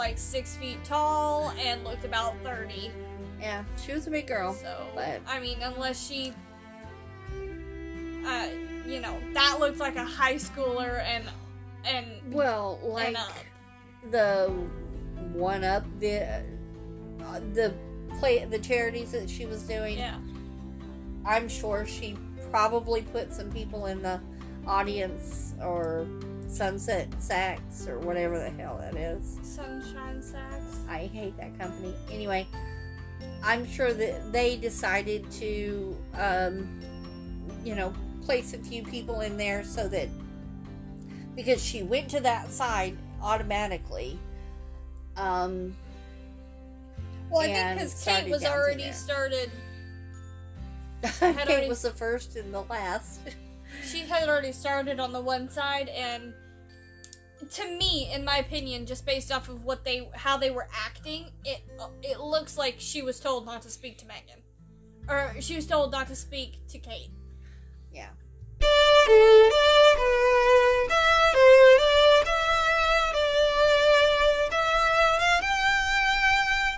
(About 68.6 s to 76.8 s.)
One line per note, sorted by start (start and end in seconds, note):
68.62 69.06 D5
69.06 69.50 A4
69.50 69.96 D5
69.97 70.87 B4
70.89 71.34 E5
71.34 71.77 C5
71.77 72.23 D5
72.25 73.13 E5
73.13 74.49 D5
74.51 75.19 E5
75.19 75.41 F5
75.41 76.77 G5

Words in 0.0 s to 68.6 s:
like six feet tall and looked about thirty. Yeah, she was a big girl. So but- I mean, unless she, uh, you know, that looked like a high schooler, and and Well, like and up. the one up the uh, the play the charities that she was doing. yeah, I'm sure she probably put some people in the audience or Sunset Sacks or whatever the hell that is. sunshine sacks. I hate that company. Anyway, I'm sure that they decided to, um, you know, place a few people in there so that because she went to that side automatically. Um, Well, I think because Kate was already started. Kate already- was the first and the last. She had already started on the one side, and to me, in my opinion, just based off of what they how they were acting, it it looks like she was told not to speak to Meghan, or she was told not to speak to Kate. Yeah.